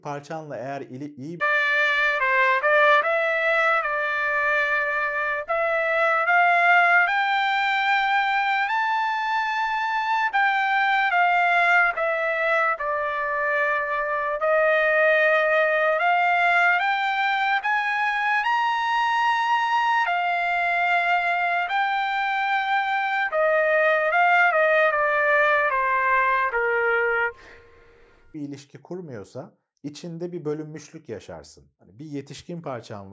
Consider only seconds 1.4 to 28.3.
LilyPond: \new Staff \with { instrumentName = "trumpet" } { \time 4/4 \tempo 4 = 74 d''4 c''8 d''8 e''4 d''4~ | d''4 e''4 f''4 g''4~ | g''4 a''2 g''4 | f''4 e''4 d''2 |
dis''2 f''4 g''4 | gis''4 ais''2 f''4~ | f''4 g''2 dis''4 | f''8 dis''8 d''4 c''4 ais'4 | }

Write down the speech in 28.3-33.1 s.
bir ilişki kurmuyorsa içinde bir bölünmüşlük yaşarsın. Hani bir yetişkin parçan